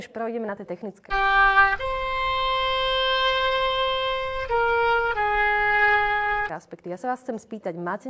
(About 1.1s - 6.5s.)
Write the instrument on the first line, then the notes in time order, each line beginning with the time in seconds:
oboe
1.10 G4
1.79 C5
4.49 A#4
5.14 G#4